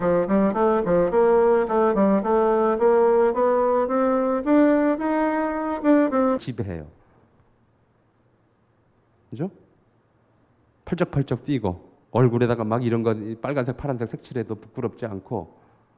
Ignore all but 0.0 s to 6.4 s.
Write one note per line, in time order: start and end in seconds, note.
0.00 0.27 F3
0.27 0.53 G3
0.53 0.81 A3
0.85 1.11 F3
1.11 1.66 A#3
1.67 1.94 A3
1.94 2.22 G3
2.22 2.78 A3
2.78 3.33 A#3
3.33 3.87 B3
3.87 4.43 C4
4.44 4.98 D4
4.98 5.81 D#4
5.82 6.10 D4
6.10 6.38 C4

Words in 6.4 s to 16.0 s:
지배해요. 그죠? 펄쩍펄쩍 뛰고 얼굴에다가 막 이런 거 빨간색, 파란색 색칠해도 부끄럽지 않고